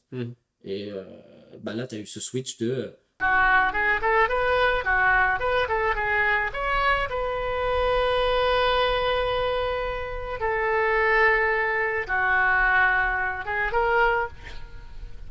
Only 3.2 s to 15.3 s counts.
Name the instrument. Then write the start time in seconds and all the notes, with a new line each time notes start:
oboe
3.20 F#4
3.72 G#4
4.01 A4
4.29 B4
4.84 F#4
5.39 B4
5.68 A4
5.95 G#4
6.53 C#5
7.09 B4
10.40 A4
12.07 F#4
13.45 G#4
13.72 A#4